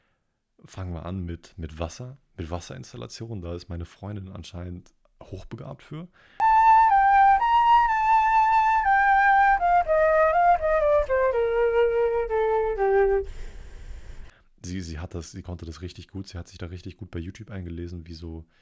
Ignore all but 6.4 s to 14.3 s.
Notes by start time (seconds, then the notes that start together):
6.40 A5
6.89 G5
7.39 A#5
7.87 A5
8.84 G5
9.59 F5
9.85 D#5
10.33 F5
10.59 D#5
10.80 D5
11.08 C5
11.32 A#4
12.28 A4
12.76 G4